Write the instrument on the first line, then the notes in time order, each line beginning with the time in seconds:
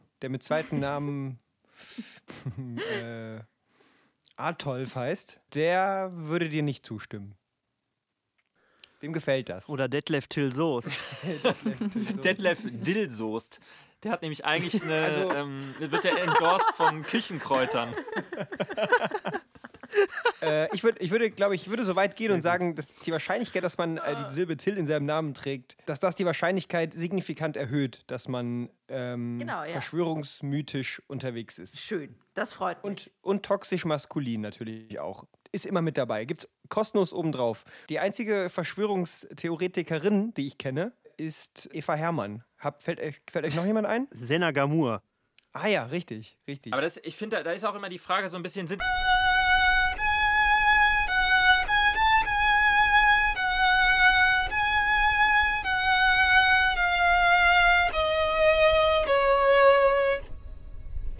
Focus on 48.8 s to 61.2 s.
violin
48.80 F#5
49.97 G#5
51.07 F#5
51.68 G#5
51.94 A5
52.25 G#5
53.35 F#5
54.50 G#5
55.63 F#5
56.76 F5
57.92 D#5
59.06 C#5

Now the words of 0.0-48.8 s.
der mit zweiten Namen äh, Adolf heißt, der würde dir nicht zustimmen. Dem gefällt das. Oder Detlef Till Soest. Detlef Dillsoest. Der hat nämlich eigentlich eine, Also- ähm, wird ja endorsed von Küchenkräutern. äh, ich, würd, ich würde, glaube ich, würde so weit gehen und sagen, dass die Wahrscheinlichkeit, dass man äh, die Silbe Till in seinem Namen trägt, dass das die Wahrscheinlichkeit signifikant erhöht, dass man ähm, Genau, ja. verschwörungsmythisch unterwegs ist. Schön, das freut mich. Und, und toxisch maskulin natürlich auch. Ist immer mit dabei. Gibt's kostenlos obendrauf. Die einzige Verschwörungstheoretikerin, die ich kenne, ist Eva Herrmann. Hab, fällt, euch- fällt euch noch jemand ein? Senna Gamur. Ah ja, richtig, richtig. Aber das, ich finde, da, da ist auch immer die Frage so ein bisschen, sind